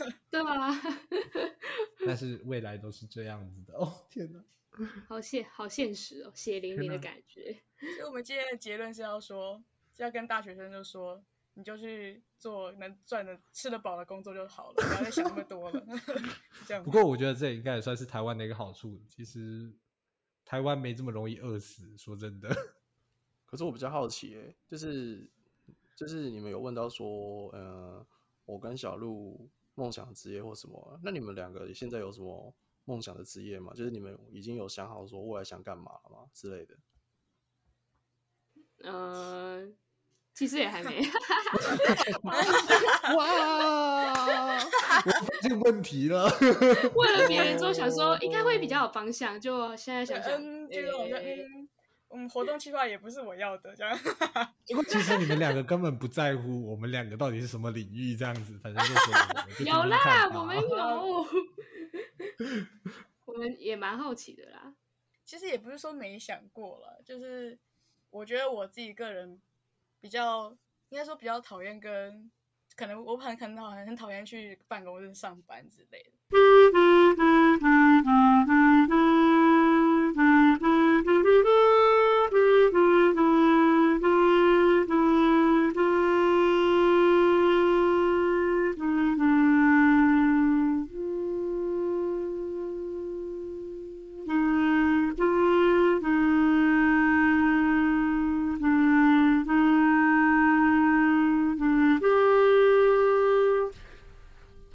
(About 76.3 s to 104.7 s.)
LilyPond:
\new Staff \with { instrumentName = "clarinet" } { \time 4/4 \tempo 4 = 70 g'8 f'8 e'8 d'8 c'8 d'8 e'4~ | e'8 d'8 e'8 f'16 g'16 a'4 g'8 f'8 | e'4 f'4 e'4 f'4~ | f'2~ f'8 dis'8 d'4~ |
d'4 f'2.~ | f'4 dis'4 f'4 dis'4~ | dis'2 d'4 dis'4~ | dis'4. d'8 g'2 | }